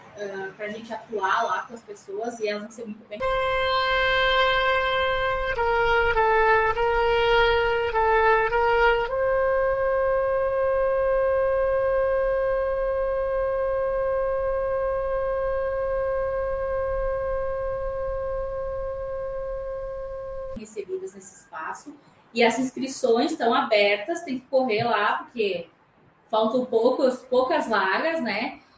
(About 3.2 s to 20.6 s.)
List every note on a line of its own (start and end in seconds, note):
3.20 5.55 C5
5.56 6.15 A#4
6.15 6.73 A4
6.75 7.92 A#4
7.92 8.50 A4
8.50 9.09 A#4
9.09 20.56 C5